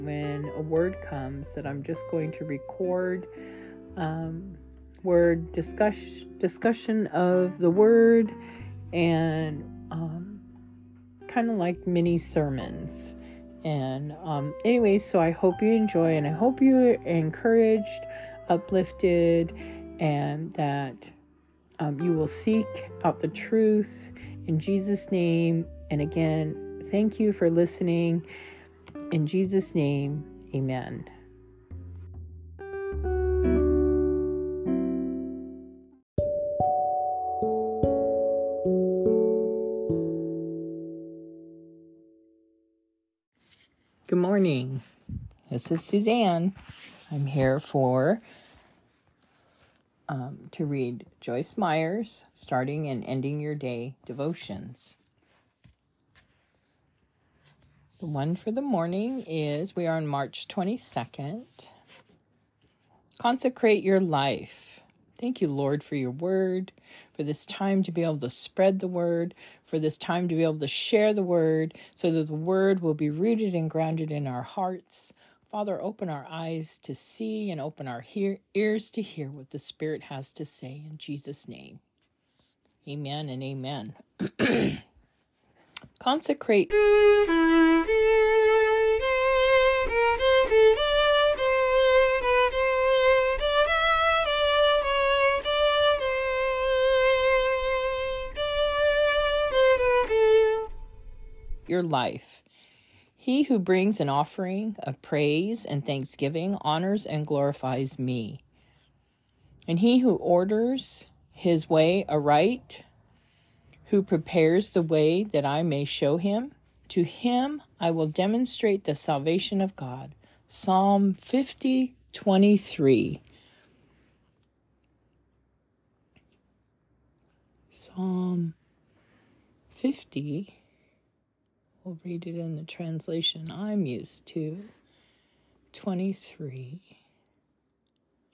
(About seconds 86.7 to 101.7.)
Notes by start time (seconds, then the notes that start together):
86.70 G#4
87.27 E4
87.86 A4
88.99 C5
89.88 A#4
90.18 C5
90.49 A4
90.76 D5
91.37 C5
92.21 B4
92.51 C5
93.39 D5
93.67 E5
94.25 D5
94.82 C#5
95.44 D5
95.98 C5
98.36 D5
99.51 C5
99.77 B4
100.08 A4